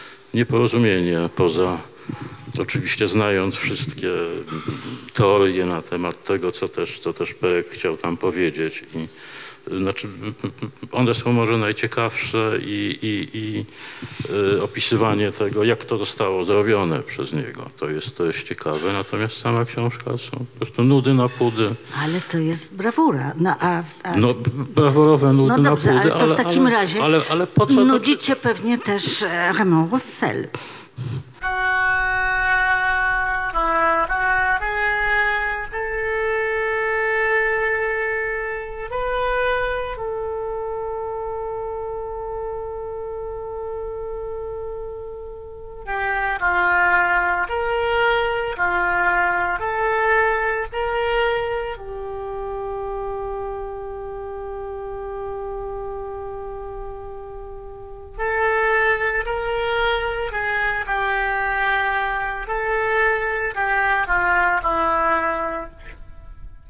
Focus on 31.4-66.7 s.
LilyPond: \new Staff \with { instrumentName = "oboe" } { \time 4/4 \tempo 4 = 56 fis'2 e'8 fis'8 gis'4 | a'2. b'4 | a'1~ | a'4. g'8 f'4 ais'4 |
f'4 a'4 ais'4 g'4~ | g'1~ | g'4 a'4 ais'4 gis'8 g'8~ | g'4 a'4 g'8 f'8 e'4 | }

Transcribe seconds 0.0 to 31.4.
nieporozumienie poza oczywiście znając wszystkie teorie na temat tego, co też, co też Perek chciał tam powiedzieć. I, znaczy, one są może najciekawsze i, i, i y, opisywanie tego, jak to zostało zrobione przez niego. To jest, to jest ciekawe, natomiast sama książka są po prostu nudy na pudy. Ale to jest brawura. No, a, a, No, braworowe nudy no na dobrze, pudy, ale to w takim ale, razie Ale, ale po co to... nudzicie pewnie też e, Raymond Roussel.